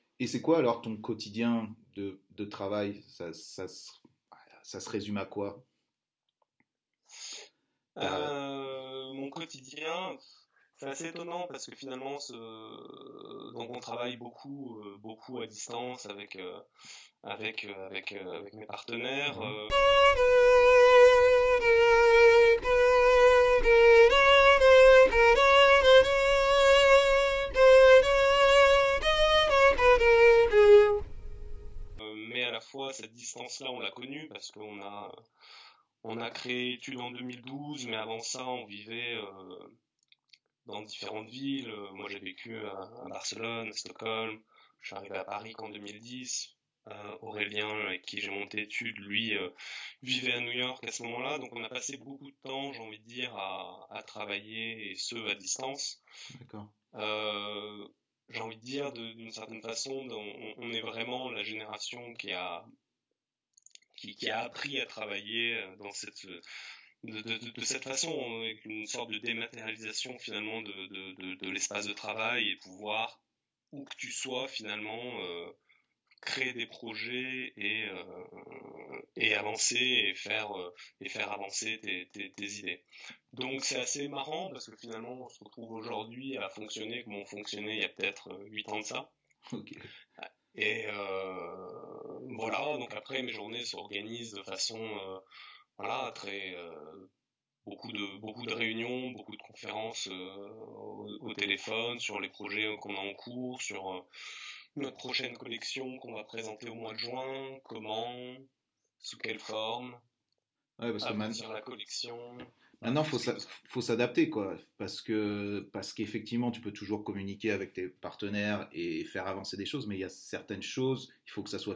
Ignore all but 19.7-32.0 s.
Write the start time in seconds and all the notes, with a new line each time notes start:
19.70 C#5
20.15 B4
21.60 A#4
22.63 B4
23.63 A#4
24.09 C#5
24.59 C5
25.11 A#4
25.35 C#5
25.82 C5
26.03 C#5
27.54 C5
28.02 C#5
29.02 D#5
29.49 C#5
29.78 B4
29.98 A#4
30.50 G#4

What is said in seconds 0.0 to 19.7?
et c'est quoi alors ton quotidien de, de travail? Ça, ça, ça, se résume à quoi? Euh, Mon quotidien, c'est assez étonnant parce que finalement, ce... donc on travaille beaucoup, euh, beaucoup à distance avec euh, avec euh, avec avec mes partenaires,